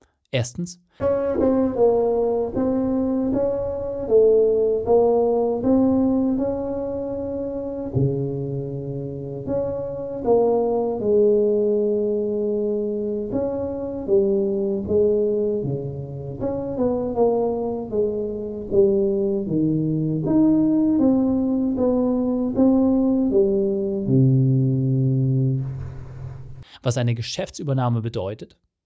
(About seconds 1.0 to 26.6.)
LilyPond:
\new Staff \with { instrumentName = "tuba" } { \time 4/4 \tempo 4 = 78 cis'8 c'8 ais4 c'4 cis'4 | a4 ais4 c'4 cis'4~ | cis'4 cis2 cis'4 | ais4 gis2. |
cis'4 g4 gis4 cis4 | cis'8 b8 ais4 gis4 g4 | dis4 dis'4 c'4 b4 | c'4 g4 c2 | }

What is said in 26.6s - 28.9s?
was eine Geschäftsübernahme bedeutet.